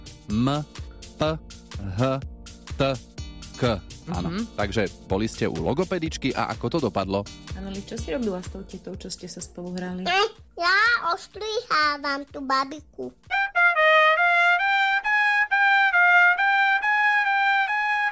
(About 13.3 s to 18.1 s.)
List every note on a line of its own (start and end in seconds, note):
13.30 13.51 G5
13.54 13.75 F5
13.75 14.16 D#5
14.16 14.58 F5
14.58 15.02 G5
15.03 15.47 G#5
15.50 15.92 G5
15.92 16.36 F5
16.37 16.81 G5
16.81 17.25 G#5
17.25 17.67 G5
17.67 18.11 G#5